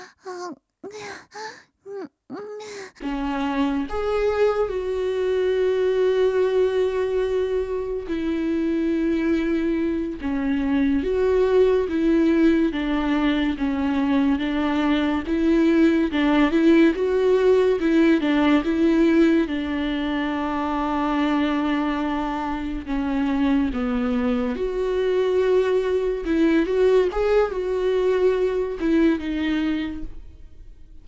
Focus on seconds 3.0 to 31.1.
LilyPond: \new Staff \with { instrumentName = "viola" } { \time 4/4 \tempo 4 = 71 cis'4 gis'4 fis'2~ | fis'2 e'2~ | e'8 cis'4 fis'4 e'4 d'8~ | d'8 cis'4 d'4 e'4 d'8 |
e'8 fis'4 e'8 d'8 e'4 d'8~ | d'2.~ d'8 cis'8~ | cis'8 b4 fis'2 e'8 | fis'8 gis'8 fis'4. e'8 dis'4 | }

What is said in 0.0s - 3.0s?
嗯嗯嗯